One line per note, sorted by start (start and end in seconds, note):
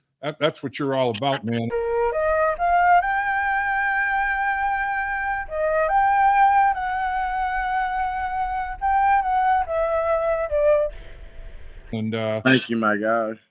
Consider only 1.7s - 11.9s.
1.70 2.12 A#4
2.12 2.55 D#5
2.58 3.01 F5
3.01 5.47 G5
5.48 5.88 D#5
5.88 6.73 G5
6.73 8.77 F#5
8.80 9.21 G5
9.21 9.64 F#5
9.66 10.49 E5
10.49 10.92 D5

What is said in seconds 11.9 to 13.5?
And uh, thank you, my guy.